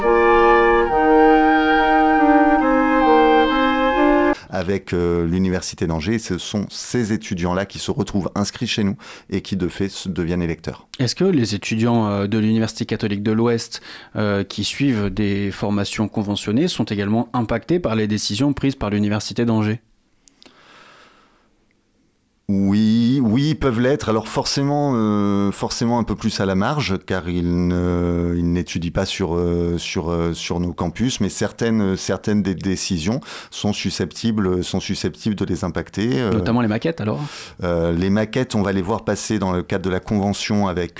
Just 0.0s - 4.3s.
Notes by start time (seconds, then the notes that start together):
0.00 A#3 F4 D5 G#5
0.84 D#3 D#4 A#4 G5
1.76 D#4
2.17 D4
2.59 C4 C5 G#5
3.02 A#3 G5
3.48 C4 G#5
3.91 D4 F4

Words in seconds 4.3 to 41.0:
avec euh, l'Université d'Angers. Ce sont ces étudiants-là qui se retrouvent inscrits chez nous et qui, de fait, deviennent électeurs. Est-ce que les étudiants euh, de l'Université catholique de l'Ouest euh, qui suivent des formations conventionnées sont également impactés par les décisions prises par l'Université d'Angers? Oui, oui, ils peuvent l'être. Alors forcément, euh, forcément un peu plus à la marge, car ils n'étudient pas sur euh, sur euh, sur nos campus, mais certaines certaines des décisions sont susceptibles sont susceptibles de les impacter. euh, Notamment les maquettes alors euh, les maquettes, on va les voir passer dans le cadre de la convention avec